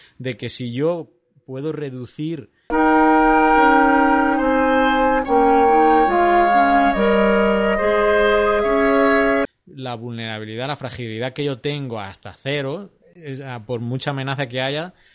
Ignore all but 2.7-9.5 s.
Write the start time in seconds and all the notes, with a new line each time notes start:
2.70 D#4 A#4 G5
3.55 C#4
4.37 C4 C5 G#5
5.24 A#3 C#4 C#5 G5
5.67 D#4
6.06 G#3 F4 F5
6.53 C#4
6.92 G3 A#4 D#5
7.77 G#3 G#4 C5
8.60 C#4 C#5 E5